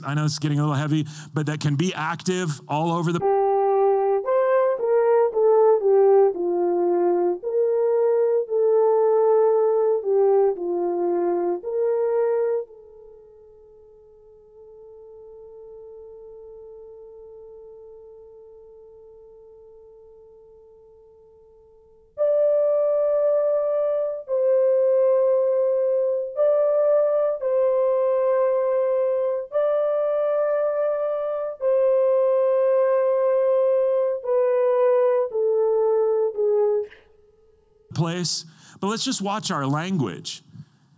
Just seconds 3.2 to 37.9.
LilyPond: \new Staff \with { instrumentName = "horn" } { \time 4/4 \tempo 4 = 57 g'4 c''8 ais'8 a'8 g'8 f'4 | ais'4 a'4. g'8 f'4 | ais'4 a'2.~ | a'1~ |
a'2 d''2 | c''2 d''4 c''4~ | c''4 d''2 c''4~ | c''4. b'4 a'4 gis'8 | }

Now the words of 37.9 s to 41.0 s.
place. But let's just watch our language